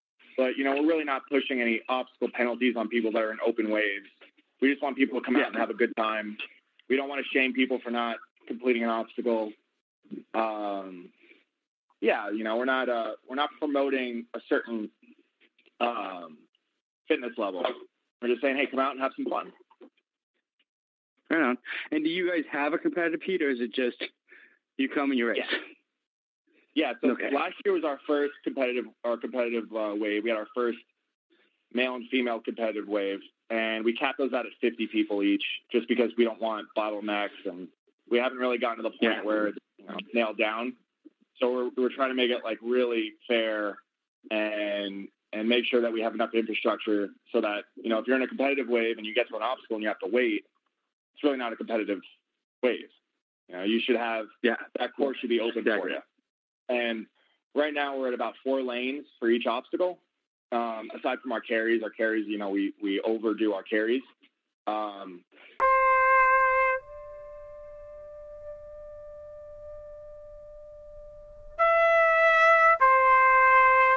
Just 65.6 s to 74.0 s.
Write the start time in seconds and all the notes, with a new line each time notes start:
65.60 C5
66.80 D5
71.58 E5
72.79 C5